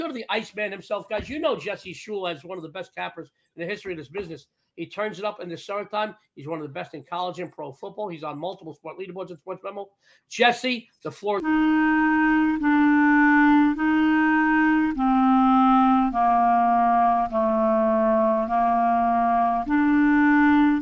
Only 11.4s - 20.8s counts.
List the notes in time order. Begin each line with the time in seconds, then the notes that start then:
11.40 D#4
12.59 D4
13.75 D#4
14.95 C4
16.11 A#3
17.30 A3
18.47 A#3
19.66 D4